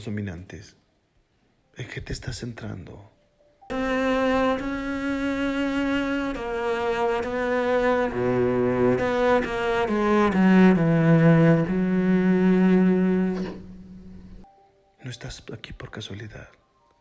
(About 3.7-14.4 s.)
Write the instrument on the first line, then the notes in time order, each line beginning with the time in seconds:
cello
3.70 C4
4.59 C#4
6.35 A#3
7.23 B3
8.12 B2
8.98 B3
9.44 A#3
9.88 G#3
10.33 F#3
10.75 E3
11.67 F#3